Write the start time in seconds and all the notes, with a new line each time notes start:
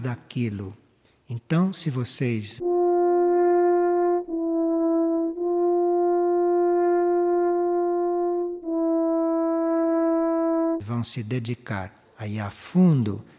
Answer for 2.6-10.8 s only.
2.60 F4
4.28 E4
5.35 F4
8.62 E4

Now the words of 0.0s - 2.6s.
daquilo. Então, se vocês